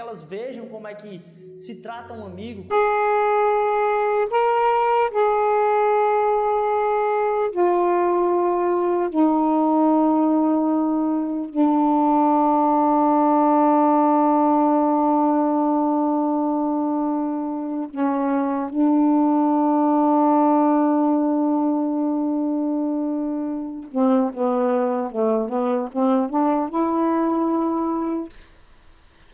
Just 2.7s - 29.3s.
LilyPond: \new Staff \with { instrumentName = "saxophone" } { \time 4/4 \tempo 4 = 75 gis'2 ais'4 gis'4~ | gis'2 f'2 | dis'2. d'4~ | d'1~ |
d'2. cis'4 | d'1~ | d'2~ d'8 c'8 b4 | a8 b8 c'8 d'8 e'2 | }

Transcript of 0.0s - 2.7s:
elas vejam como é que se trata um amigo,